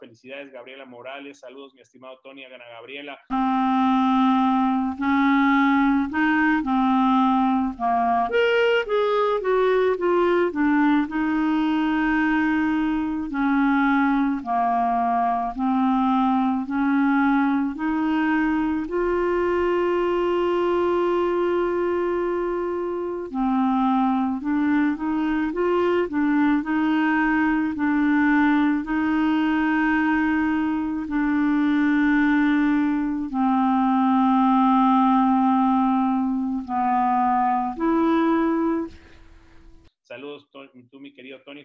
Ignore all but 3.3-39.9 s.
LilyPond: \new Staff \with { instrumentName = "clarinet" } { \time 4/4 \tempo 4 = 54 c'4. cis'4 dis'8 c'4 | ais8 ais'8 gis'8 fis'8 f'8 d'8 dis'4~ | dis'4 cis'4 ais4 c'4 | cis'4 dis'4 f'2~ |
f'2 c'4 d'8 dis'8 | f'8 d'8 dis'4 d'4 dis'4~ | dis'4 d'2 c'4~ | c'2 b4 e'4 | }